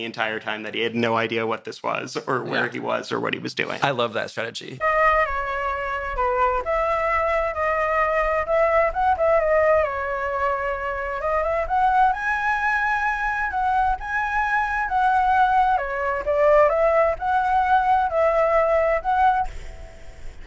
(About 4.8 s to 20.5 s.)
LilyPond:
\new Staff \with { instrumentName = "flute" } { \time 4/4 \tempo 4 = 131 dis''4 cis''2 b'4 | e''2 dis''2 | e''4 fis''8 e''8 dis''4 cis''4~ | cis''2 dis''8 e''8 fis''4 |
gis''2. fis''4 | gis''2 fis''2 | cis''4 d''4 e''4 fis''4~ | fis''4 e''2 fis''4 | }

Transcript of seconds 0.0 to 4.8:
entire time that he had no idea what this was, or where Yeah. he was, or what he was doing. I love that strategy.